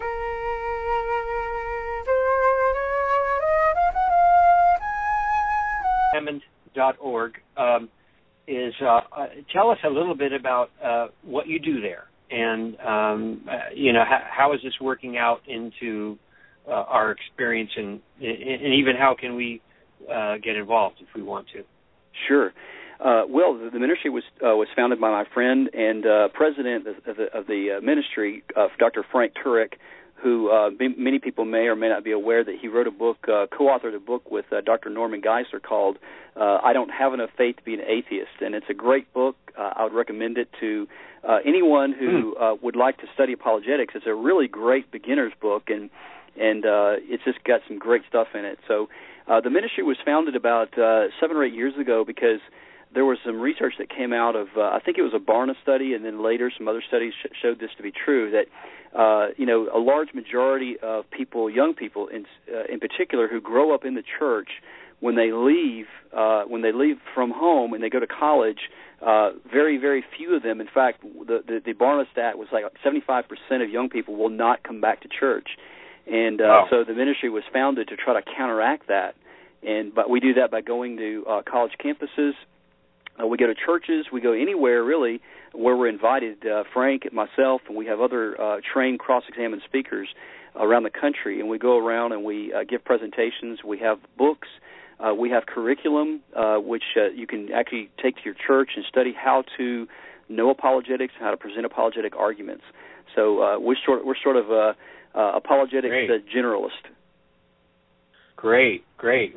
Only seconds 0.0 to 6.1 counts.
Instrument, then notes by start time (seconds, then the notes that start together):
flute
0.00 A#4
2.06 C5
2.73 C#5
3.39 D#5
3.74 F5
3.93 F#5
4.09 F5
4.79 G#5
5.82 F#5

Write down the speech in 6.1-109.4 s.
crossexamined.org um, is uh, uh, tell us a little bit about uh, what you do there, and um, uh, you know, how, how is this working out into our experience, and, and even how can we uh, get involved if we want to? Sure. Uh, well, the, ministry was uh, was founded by my friend and uh, president of, the, of the ministry, Dr. Frank Turek, who uh, many people may or may not be aware that he wrote a book, uh, co-authored a book with uh, Dr. Norman Geisler called uh, "I Don't Have Enough Faith to Be an Atheist," and it's a great book. Uh, I would recommend it to uh, anyone who uh, would like to study apologetics. It's a really great beginner's book, and and uh, it's just got some great stuff in it. So uh, the ministry was founded about uh, seven or eight years ago because there was some research that came out of uh, I think it was a Barna study, and then later some other studies sh- showed this to be true. That uh, you know a large majority of people, young people in uh, in particular, who grow up in the church, when they leave uh, when they leave from home and they go to college, uh, very very few of them. In fact, the the, the Barna stat was like 75% of young people will not come back to church, and uh, Wow. so the ministry was founded to try to counteract that. And but we do that by going to uh, college campuses. Uh, we go to churches. We go anywhere really where we're invited. Uh, Frank, and myself, and we have other uh, trained cross-examined speakers around the country, and we go around and we uh, give presentations. We have books. Uh, we have curriculum, uh, which uh, you can actually take to your church and study how to know apologetics, how to present apologetic arguments. So uh, we're sort we're sort of a uh, apologetics Great. uh, generalist. Great, great.